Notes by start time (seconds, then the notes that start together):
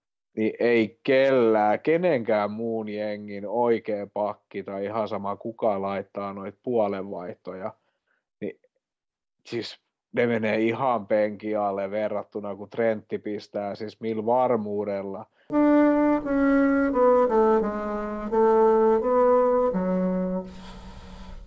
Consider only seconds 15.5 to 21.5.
15.50 D4
16.24 C#4
16.92 B3
17.28 A3
17.60 G#3
18.30 A3
19.01 B3
19.72 F#3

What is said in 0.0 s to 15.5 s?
niin ei kellään, kenenkään muun jengin oikea pakki tai ihan sama kuka laittaa noita puolenvaihtoja, niin siis ne menee ihan penkialle verrattuna, kun Trentti pistää siis millä varmuudella.